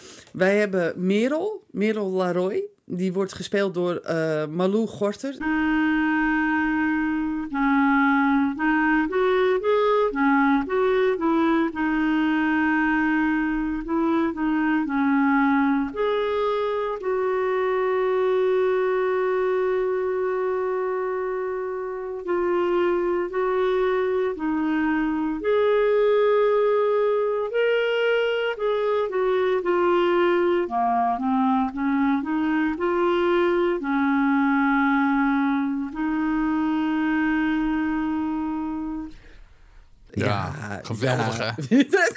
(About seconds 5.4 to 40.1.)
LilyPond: \new Staff \with { instrumentName = "clarinet" } { \time 4/4 \tempo 4 = 57 dis'2 cis'4 dis'8 fis'8 | gis'8 cis'8 fis'8 e'8 dis'2 | e'8 dis'8 cis'4 gis'4 fis'4~ | fis'1 |
f'4 fis'4 dis'4 gis'4~ | gis'4 ais'4 gis'8 fis'8 f'4 | ais8 c'8 cis'8 dis'8 f'4 cis'4~ | cis'4 dis'2. | }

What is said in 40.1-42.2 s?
Ja, geweldig, ja.